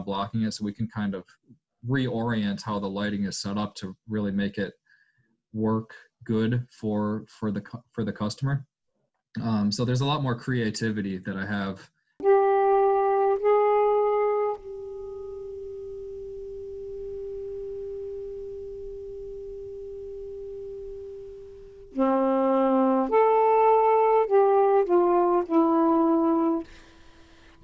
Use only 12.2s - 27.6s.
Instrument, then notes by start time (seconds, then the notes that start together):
saxophone
12.20 G4
13.39 G#4
14.57 G4
21.92 C4
23.09 A4
24.26 G4
24.84 F4
25.45 E4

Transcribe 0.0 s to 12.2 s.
blocking it. So we can kind of reorient how the lighting is set up to really make it work good for for the for the customer. Um, so there's a lot more creativity that I have